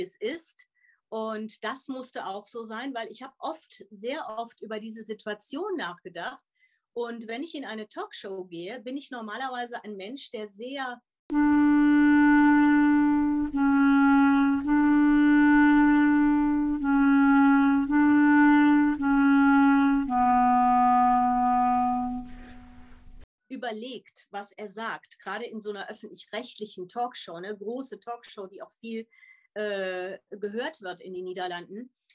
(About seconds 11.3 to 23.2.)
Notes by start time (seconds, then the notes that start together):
11.30 D4
13.53 C#4
14.64 D4
16.79 C#4
17.87 D4
18.97 C#4
20.06 B3